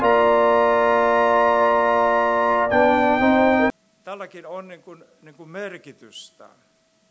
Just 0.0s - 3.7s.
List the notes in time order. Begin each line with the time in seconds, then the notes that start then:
0.00 A#3 F4 D5 A#5
2.70 B3 D4 G5
3.19 C4 D#4 C5
3.58 A#4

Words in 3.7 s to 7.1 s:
tälläkin on niin kuin, niin kuin merkitystä.